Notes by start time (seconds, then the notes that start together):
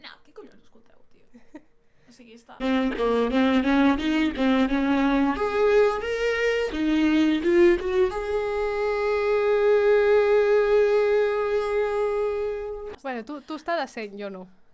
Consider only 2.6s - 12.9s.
2.60 C4
2.98 A#3
3.31 C4
3.63 C#4
3.98 D#4
4.36 C4
4.68 C#4
5.36 G#4
6.01 A#4
6.72 D#4
7.43 F4
7.79 F#4
8.10 G#4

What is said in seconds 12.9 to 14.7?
està... Bueno, tu, tu està decent, jo no.